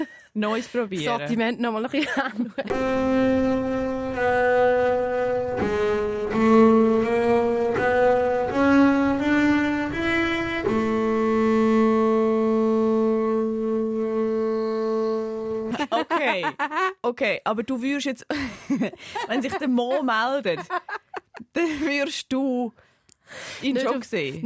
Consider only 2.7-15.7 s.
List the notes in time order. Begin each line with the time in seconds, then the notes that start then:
2.70 C4
4.14 B3
5.60 G#3
6.33 A3
7.03 A#3
7.77 B3
8.50 C#4
9.19 D4
9.92 E4
10.66 A3